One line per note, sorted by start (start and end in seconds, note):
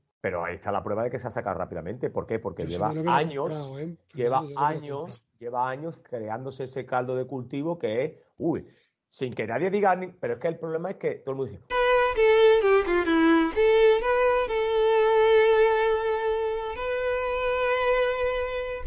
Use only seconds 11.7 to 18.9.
11.70 12.15 B4
12.15 12.61 A4
12.61 12.84 G4
12.86 13.05 F4
13.05 13.51 E4
13.55 14.01 A4
14.01 14.47 B4
14.48 16.75 A4
16.75 18.83 B4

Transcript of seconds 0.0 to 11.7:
pero ahí está la prueba de que se ha sacado rápidamente. ¿Por qué? Porque lleva años, ¿eh? lleva años, lleva años creándose ese caldo de cultivo que es, uy, sin que nadie diga, pero es que el problema es que todo el mundo dice,